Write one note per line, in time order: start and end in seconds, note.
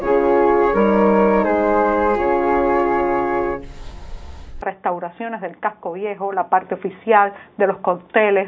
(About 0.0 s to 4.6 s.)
0.00 0.73 C#3
0.00 0.72 F4
0.00 0.74 G#4
0.00 1.44 C#5
0.73 1.45 G3
0.73 2.14 D#4
0.73 1.44 A#4
1.44 2.17 G#3
1.44 3.61 G#4
1.44 2.16 C5
2.14 3.62 C#3
2.14 3.58 F4
2.14 3.62 C#5